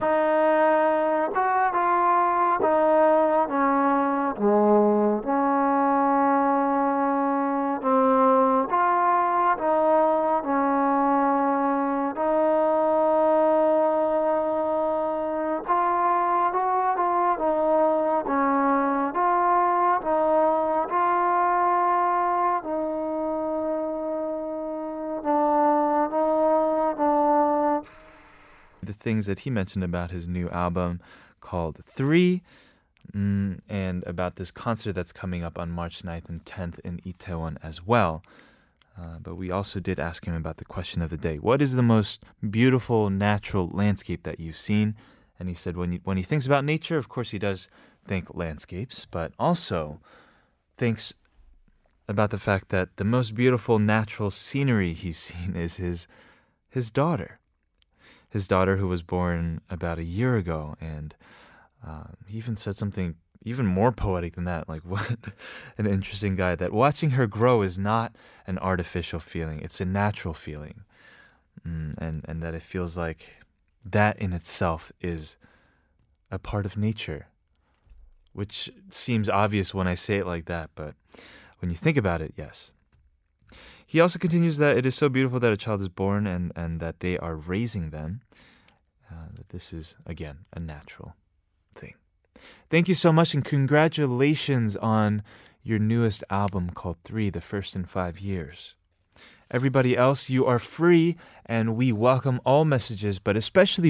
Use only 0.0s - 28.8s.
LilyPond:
\new Staff \with { instrumentName = "trombone" } { \time 4/4 \tempo 4 = 69 dis'4. fis'8 f'4 dis'4 | cis'4 gis4 cis'2~ | cis'4 c'4 f'4 dis'4 | cis'2 dis'2~ |
dis'2 f'4 fis'8 f'8 | dis'4 cis'4 f'4 dis'4 | f'2 dis'2~ | dis'4 d'4 dis'4 d'4 | }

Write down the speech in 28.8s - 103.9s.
the things that he mentioned about his new album called Three, mm, and about this concert that's coming up on March 9th and 10th in Itaewon as well. Uh, but we also did ask him about the question of the day. What is the most beautiful natural landscape that you've seen? And he said when he, when he thinks about nature, of course he does think landscapes, but also thinks about the fact that the most beautiful natural scenery he's seen is his his daughter. His daughter who was born about a year ago and uh, he even said something even more poetic than that. Like, what an interesting guy. That watching her grow is not an artificial feeling, it's a natural feeling. Mm, and, and that it feels like that in itself is a part of nature, which seems obvious when I say it like that, but when you think about it, yes. He also continues that it is so beautiful that a child is born and, and that they are raising them. Uh, that this is, again, a natural. Thank you so much and congratulations on your newest album called Three, the first in five years. Everybody else, you are free and we welcome all messages, but especially